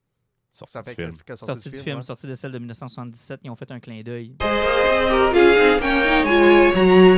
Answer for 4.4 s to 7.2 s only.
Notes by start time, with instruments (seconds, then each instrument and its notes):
4.40 cello G#3, viola G#4, violin C5 D#5
4.61 cello A#3
4.87 cello C4
5.09 viola G4, violin A#4
5.31 cello C#4, viola F4, violin G#4 F5
5.56 cello C4, viola D#4
5.78 cello A#3, viola C#4, violin C#5 G5
6.04 viola D#4
6.23 cello G#3, viola F4, violin G#5
6.74 cello F#3, viola F#4, violin A#5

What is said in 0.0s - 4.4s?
Sorti Ça du fait film. Sortie du film, ouais. sortie de celle de 1977, ils ont fait un clin d'œil.